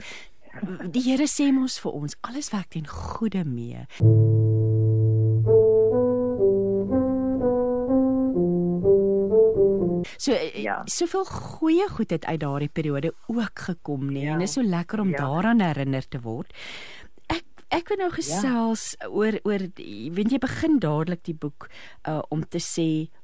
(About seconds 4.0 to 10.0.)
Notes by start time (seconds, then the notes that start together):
4.00 A2
5.46 A3
5.90 B3
6.38 G3
6.90 C4
7.40 B3
7.87 C4
8.34 F3
8.83 G3
9.29 A3
9.55 G3
9.80 F3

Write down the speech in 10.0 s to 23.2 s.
So eh, ja. soveel goeie goed het uit daardie periode ook gekom nê ja. en dit is so lekker om ja. daaraan herinner te word. Ek ek wil nou gesels ja. oor oor weet jy begin dadelik die boek uh, om te sê